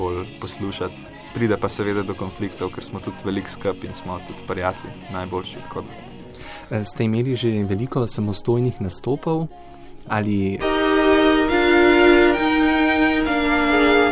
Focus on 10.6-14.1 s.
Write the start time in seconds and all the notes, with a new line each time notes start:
10.60 D#4 G4 A#4 D#5
11.48 D4 F4 F5
12.33 D#4 G5
13.25 A#3 D4 F5
13.70 G#4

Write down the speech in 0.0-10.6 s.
bolj poslušati. Pride pa seveda do konfliktov, ker smo tudi velik skrb in smo tudi prijatelji, najboljši. tako da. E, Ste imeli že veliko samostojnih nastopov ali